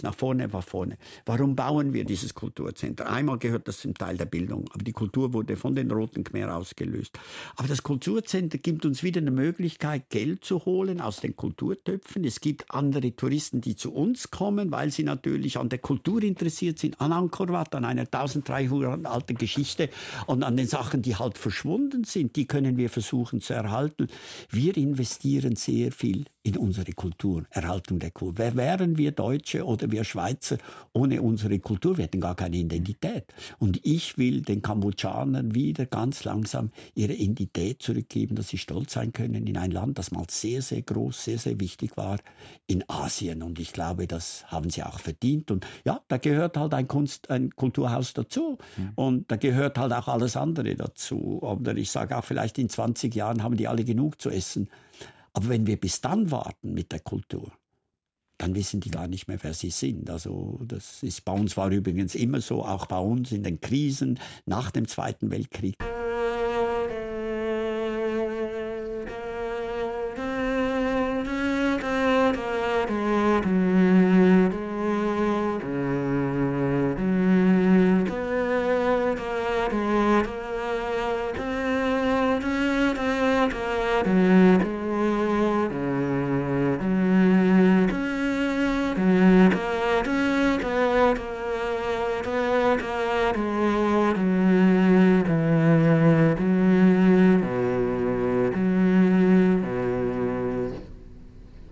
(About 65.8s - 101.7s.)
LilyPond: \new Staff \with { instrumentName = "cello" } { \time 4/4 \tempo 4 = 55 ais4 a2 ais4 | c'4 cis'8 c'8 ais8 gis8 fis4 | gis4 cis4~ cis16 fis4 b8.~ | b16 ais8 gis8 ais4 c'4 cis'8 c'16~ |
c'16 ais8 fis8 gis4 cis4 fis8.~ | fis16 cis'4 fis8 ais8 cis'8 b8 ais8.~ | ais16 b8 ais8 gis8. fis4 e4 | fis4 b,4 fis4 b,4 | }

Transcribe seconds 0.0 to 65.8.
nach vorne, nach vorne. Warum bauen wir dieses Kulturzentrum? Einmal gehört das zum Teil der Bildung. Aber die Kultur wurde von den Roten Khmer ausgelöst. Aber das Kulturcenter gibt uns wieder eine Möglichkeit, Geld zu holen aus den Kulturtöpfen. Es gibt andere Touristen, die zu uns kommen, weil sie natürlich an der Kultur interessiert sind, an Angkor Wat, an einer 1300 alten Geschichte und an den Sachen, die halt verschwunden sind. Die können wir versuchen zu erhalten. Wir investieren sehr viel in unsere Kultur, Erhaltung der Kultur. Wer wären wir Deutsche oder wir Schweizer ohne unsere Kultur? Wir hätten gar keine Identität. Und ich will den Kambodschanern wieder ganz langsam ihre Identität zurückgeben, dass sie stolz sein können in ein Land, das mal sehr, sehr groß, sehr, sehr wichtig war in Asien. Und ich glaube, das haben sie auch verdient. Und ja, da gehört halt ein Kunst, ein Kulturhaus dazu. Mhm. Und da gehört halt auch alles andere dazu. Oder ich sage auch, vielleicht in 20 Jahren haben die alle genug zu essen. Aber wenn wir bis dann warten mit der Kultur, dann wissen die gar nicht mehr, wer sie sind. Also das ist bei uns war übrigens immer so, auch bei uns in den Krisen nach dem Zweiten Weltkrieg,